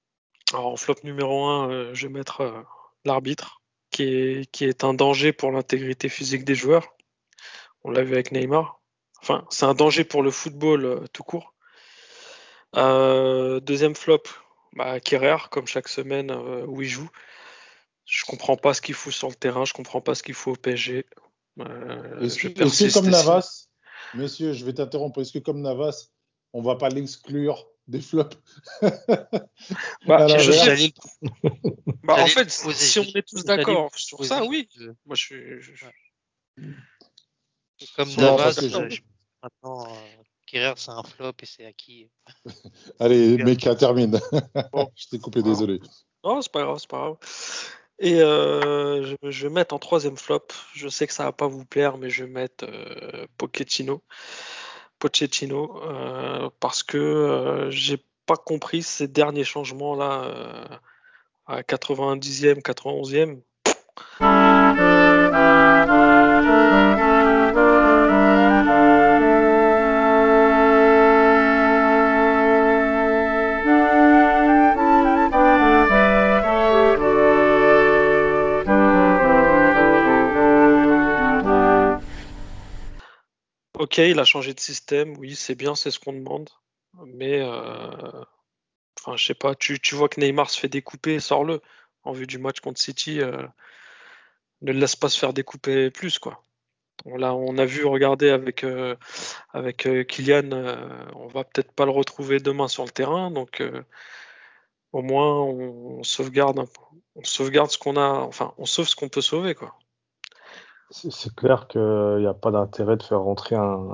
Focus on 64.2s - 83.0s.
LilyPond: <<
  \new Staff \with { instrumentName = "flute" } { \time 4/4 \tempo 4 = 108 a'4 d''4 e''4 f''4 | e''2 d''4 e''8 f''16 g''16 | f''4 e''2.~ | e''1~ |
e''4 fis''4. g''8 a''8 g''16 a''16 | g''8 fis''8 e''2 d''4~ | d''2 b'4 c''4 | b'8 a'2~ a'8 g'4 | }
  \new Staff \with { instrumentName = "oboe" } { \time 4/4 e'4 a'4 g'4 f'4 | ais'4 a'8 g'8 f'4 ais'4 | a'1~ | a'1~ |
a'1 | d''2 cis''4 a'4~ | a'2 g'2~ | g'2 fis'4 d'4 | }
  \new Staff \with { instrumentName = "clarinet" } { \time 4/4 cis'4 d'4 cis'4 d'4~ | d'4 cis'4 d'2~ | d'2 cis'2~ | cis'1~ |
cis'4 d'2 e'4 | d'4 b'4 a'8 g'8 fis'4~ | fis'2 d'4 c'8 d'8 | e'4 d'4. c'8 b4 | }
  \new Staff \with { instrumentName = "bassoon" } { \time 4/4 g4 f4 e4 d4 | a8 g8 a4 ais8 a8 g4 | d4 a2.~ | a1~ |
a4 d'2 cis'4 | b8 a8 g4 a4 d4~ | d2 g8 fis8 e4 | d8 c8 d2 g,4 | }
>>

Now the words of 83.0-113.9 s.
Ok, il a changé de système, oui, c'est bien, c'est ce qu'on demande. Mais, euh, enfin, je sais pas, tu, tu, vois que Neymar se fait découper, sors-le. En vue du match contre City, euh, ne le laisse pas se faire découper plus, quoi. On a vu, regarder avec, euh, avec Kylian, on va peut-être pas le retrouver demain sur le terrain, donc au moins on, sauvegarde, ce qu'on a, enfin, on sauve ce qu'on peut sauver. C'est clair qu'il n'y a pas d'intérêt de faire rentrer